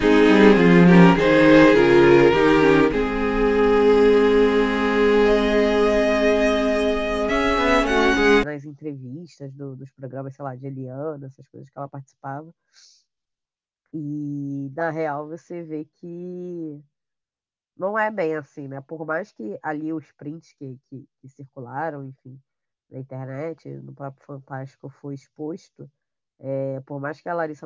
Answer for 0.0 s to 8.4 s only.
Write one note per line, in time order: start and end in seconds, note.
0.00 0.28 G#3
0.00 0.88 C4
0.00 0.56 D#4
0.00 0.88 G#4
0.28 0.56 G3
0.56 1.14 F3
0.56 0.86 F4
0.86 1.17 C#4
0.86 1.15 G4
0.86 1.17 A#4
1.15 1.73 D#3
1.15 1.75 D#4
1.15 2.31 G#4
1.15 1.75 C5
1.73 2.32 C#3
1.73 2.33 F4
1.73 2.91 A#4
2.32 2.91 D#3
2.32 2.60 D#4
2.32 2.90 G4
2.60 2.89 C#4
2.91 7.28 G#3
2.91 7.28 C4
2.91 7.86 G#4
2.91 5.25 G#4
5.25 7.28 D#5
7.28 8.43 C#4
7.28 7.58 C#4
7.28 7.86 E5
7.58 7.83 B3
7.83 8.12 A3
7.83 8.43 F#5
7.89 8.16 F#4
8.16 8.43 G#3
8.16 8.43 G#4